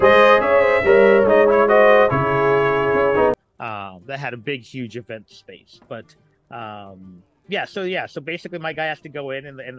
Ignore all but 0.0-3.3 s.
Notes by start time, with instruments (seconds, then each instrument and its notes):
0.00 tuba G#3, trombone G#4, horn C5, trumpet D#5
0.39 tuba C#4, horn C#5, trumpet E5
0.60 horn C5
0.84 tuba G3, trombone A#4, horn C#5
1.24 tuba G#3, trombone D#4, trumpet D#5
1.47 trombone E4, trumpet C#5
1.67 trombone F#4, horn C5, trumpet D#5
2.09 tuba C#3, trombone E4, horn G#4, trumpet C#5
2.93 tuba C#4
3.15 tuba B3, trombone D#4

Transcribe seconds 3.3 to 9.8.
um, that had a big huge event space. But um, yeah, so yeah, so basically my guy has to go in and the and